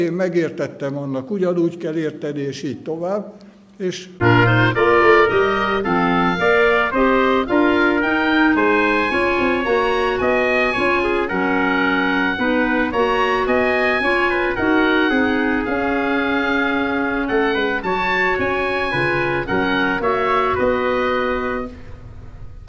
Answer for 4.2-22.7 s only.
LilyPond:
<<
  \new Staff \with { instrumentName = "oboe" } { \time 4/4 \tempo 4 = 110 ais'8 c''8 d''4 dis''4 f''4~ | f''4 dis''4 f''4 g''4 | gis''2 ais''4 gis''4~ | gis''4 fis''2. |
ais''4 gis''2 fis''4~ | fis''4 f''2. | fis''4 a''4 gis''2 | fis''4 e''4 dis''2 | }
  \new Staff \with { instrumentName = "trumpet" } { \time 4/4 f'4 ais'2 a'4 | d''4 c''4 ais'2 | c''4 cis''2 dis''4 | cis''8 gis'8 ais'2 b'4 |
cis''4 dis''4 cis''8 b'8 ais'4 | gis'1 | a'8 b'8 cis''2 b'4 | ais'4 cis''4 b'2 | }
  \new Staff \with { instrumentName = "clarinet" } { \time 4/4 d'8 dis'8 f'4 g'4 c'4 | ais'4 g'4 f'4 dis'4~ | dis'4 f'4 fis'2 | f'4 cis'2 dis'4 |
fis'2 f'4 fis'4 | dis'4 cis'2.~ | cis'4 fis'2 f'4 | cis'4 fis'2. | }
  \new Staff \with { instrumentName = "tuba" } { \time 4/4 ais,4 ais8 a8 g4 f4 | ais4 c'4 d'4 dis'4 | gis4 cis'8 c'8 ais4 b4 | cis'4 fis2 b4 |
ais4 b4 cis'4 dis'4 | c'4 cis'2. | a8 gis8 fis4 cis'4 cis4 | fis4 ais4 b2 | }
>>